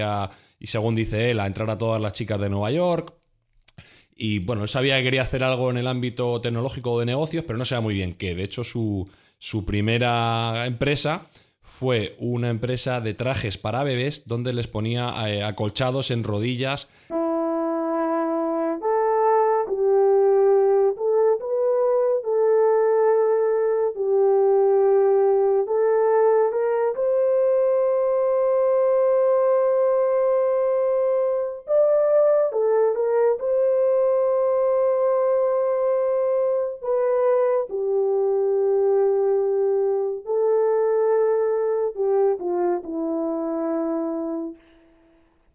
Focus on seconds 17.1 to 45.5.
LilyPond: \new Staff \with { instrumentName = "horn" } { \time 4/4 \tempo 4 = 70 e'2 a'4 g'4~ | g'8 a'8 b'4 a'2 | g'2 a'4 ais'8 c''8~ | c''1~ |
c''4 d''4 a'8 ais'8 c''4~ | c''2. b'4 | g'2. a'4~ | a'4 g'8 f'8 e'2 | }